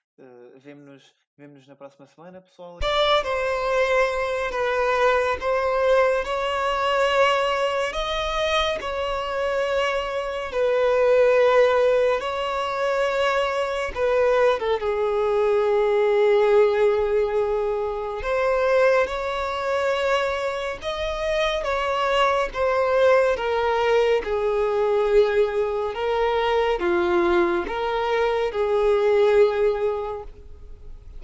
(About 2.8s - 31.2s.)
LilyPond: \new Staff \with { instrumentName = "violin" } { \time 4/4 \tempo 4 = 70 d''8 c''4. b'4 c''4 | cis''2 dis''4 cis''4~ | cis''4 b'2 cis''4~ | cis''4 b'8. a'16 gis'2~ |
gis'2 c''4 cis''4~ | cis''4 dis''4 cis''4 c''4 | ais'4 gis'2 ais'4 | f'4 ais'4 gis'2 | }